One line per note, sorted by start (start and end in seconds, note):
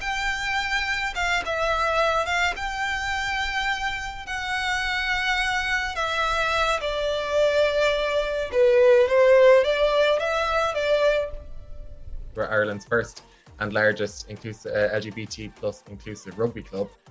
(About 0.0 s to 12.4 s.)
0.00 1.13 G5
1.14 1.43 F5
1.45 2.25 E5
2.25 2.53 F5
2.56 4.26 G5
4.26 5.95 F#5
5.95 6.80 E5
6.80 8.50 D5
8.52 9.08 B4
9.08 9.64 C5
9.64 10.19 D5
10.19 10.74 E5
10.74 11.30 D5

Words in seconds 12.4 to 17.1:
We're Ireland's first and largest inclusive LGBT plus inclusive rugby club.